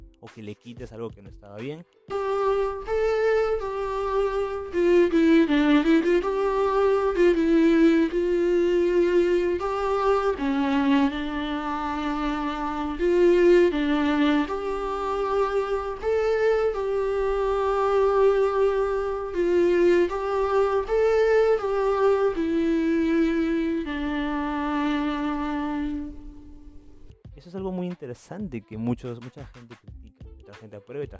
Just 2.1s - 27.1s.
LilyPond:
\new Staff \with { instrumentName = "viola" } { \time 4/4 \tempo 4 = 80 g'4 a'4 g'4. f'8 | e'8 d'8 e'16 f'16 g'4~ g'16 f'16 e'4 | f'2 g'4 cis'4 | d'2~ d'8 f'4 d'8~ |
d'8 g'2 a'4 g'8~ | g'2. f'4 | g'4 a'4 g'4 e'4~ | e'4 d'2. | }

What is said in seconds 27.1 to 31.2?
Eso es algo muy interesante que muchos, mucha gente critica, mucha gente aprueba y otra